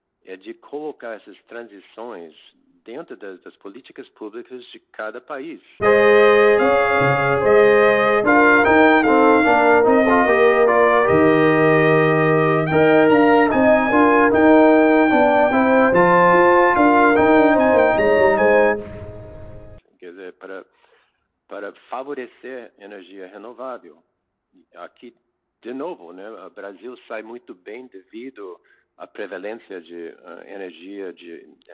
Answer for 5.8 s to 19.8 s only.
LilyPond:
<<
  \new Staff \with { instrumentName = "trumpet" } { \time 4/4 \tempo 4 = 148 dis''2 f''2 | dis''2 f''4 g''4 | f''2 dis''2 | d''4 dis''2.~ |
dis''4 g''4 ais''4 gis''4~ | gis''4 g''2.~ | g''4 a''2 f''4 | g''4 gis''8 g''8 ais''4 gis''4 | }
  \new Staff \with { instrumentName = "horn" } { \time 4/4 c''2 cis''2 | c''2 ais'2 | a'4 ais'4. a'8 ais'4~ | ais'1~ |
ais'4 dis''4 f''4 dis''4 | ais'2. d''4 | c''2. ais'4~ | ais'4 c''4 cis''4 c''4 | }
  \new Staff \with { instrumentName = "trombone" } { \time 4/4 gis'1~ | gis'2 f'4 dis'4 | c'4 d'4 dis'8 f'8 g'4 | f'4 g'2.~ |
g'4 ais'2 dis'4 | f'4 dis'2 d'4 | e'4 f'2. | dis'1 | }
  \new Staff \with { instrumentName = "tuba" } { \time 4/4 gis2 cis'4 cis4 | gis2 d'4 dis'4~ | dis'4 ais4 c'4 ais4~ | ais4 dis2.~ |
dis4 dis'4 d'4 c'4 | d'4 dis'2 b4 | c'4 f4 f'4 d'4 | dis'8 d'8 c'8 ais8 gis8 g8 gis4 | }
>>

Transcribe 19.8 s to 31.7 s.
quer dizer, para, para favorecer energia renovável. Aqui, de novo, né, o Brasil sai muito bem devido à prevalência de uh, energia de,